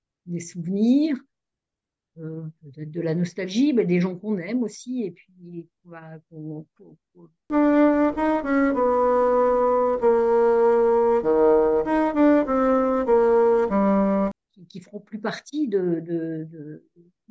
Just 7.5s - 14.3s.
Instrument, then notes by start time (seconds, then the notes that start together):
bassoon
7.50 D4
8.16 D#4
8.43 C#4
8.74 B3
10.01 A#3
11.22 D#3
11.84 D#4
12.14 D4
12.46 C4
13.06 A#3
13.69 G3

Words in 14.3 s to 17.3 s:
qui, qui feront plus partie de, de, de,